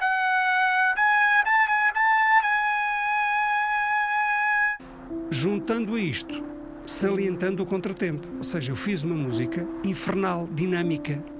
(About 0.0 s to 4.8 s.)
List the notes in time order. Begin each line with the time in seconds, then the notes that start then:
0.00 F#5
0.96 G#5
1.45 A5
1.67 G#5
1.94 A5
2.42 G#5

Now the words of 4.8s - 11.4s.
Juntando a isto, salientando o contratempo. Ou seja, eu fiz uma música infernal, dinâmica.